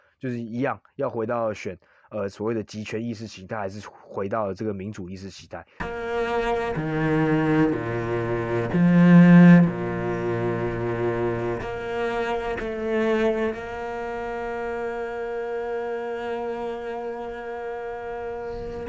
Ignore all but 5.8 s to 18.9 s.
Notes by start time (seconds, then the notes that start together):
5.80 A#3
6.75 D#3
7.72 A#2
8.73 F3
9.66 A#2
11.60 A#3
12.59 A3
13.54 A#3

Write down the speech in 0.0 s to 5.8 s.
就是一样要回到选呃所谓的集权意识形态，还是回到了这个民主意识形态。